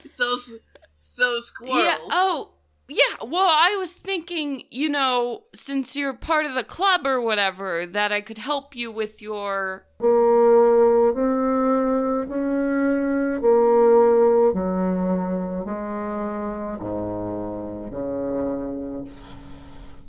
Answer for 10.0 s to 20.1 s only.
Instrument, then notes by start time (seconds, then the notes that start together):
bassoon
10.00 A#3
11.13 C4
12.28 C#4
13.41 A#3
14.53 F#3
15.64 G#3
16.79 G#2
17.90 C#3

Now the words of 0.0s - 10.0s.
So, s- so squirrels. Yeah. Oh, yeah. Well, I was thinking, you know, since you're part of the club or whatever, that I could help you with your